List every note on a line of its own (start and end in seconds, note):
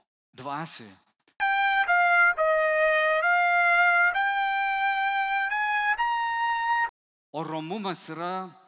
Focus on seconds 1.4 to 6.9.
1.40 1.85 G5
1.87 2.32 F5
2.37 3.21 D#5
3.21 4.12 F5
4.14 5.50 G5
5.50 5.95 G#5
5.97 6.88 A#5